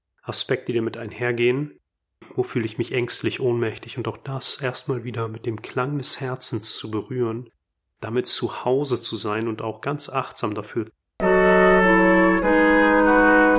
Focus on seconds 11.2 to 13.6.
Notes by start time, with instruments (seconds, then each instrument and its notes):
11.20 bassoon F#3, clarinet F#4, oboe A4, flute D#5
11.83 clarinet E4, flute C#5
12.42 bassoon G#3, clarinet D#4, oboe G#4, flute B4
13.05 oboe F#4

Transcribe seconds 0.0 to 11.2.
Aspekte, die damit einhergehen. Wo fühle ich mich ängstlich, ohnmächtig und auch das erstmal wieder mit dem Klang des Herzens zu berühren, damit zu Hause zu sein und auch ganz achtsam dafür